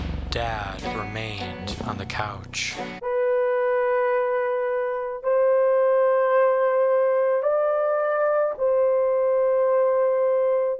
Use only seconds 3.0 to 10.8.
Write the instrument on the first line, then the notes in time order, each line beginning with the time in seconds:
horn
3.01 B4
5.23 C5
7.42 D5
8.58 C5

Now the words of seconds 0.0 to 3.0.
Dad remained on the couch.